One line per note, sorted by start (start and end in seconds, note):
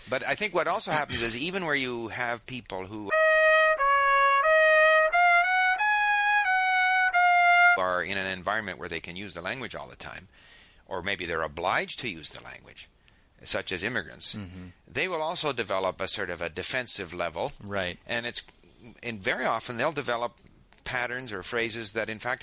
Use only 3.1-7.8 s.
3.10 3.77 D#5
3.78 4.42 C#5
4.42 5.09 D#5
5.12 5.43 F5
5.43 5.76 F#5
5.78 6.44 G#5
6.44 7.11 F#5
7.13 7.77 F5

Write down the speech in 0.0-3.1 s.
but I think what also happens is even where you have people who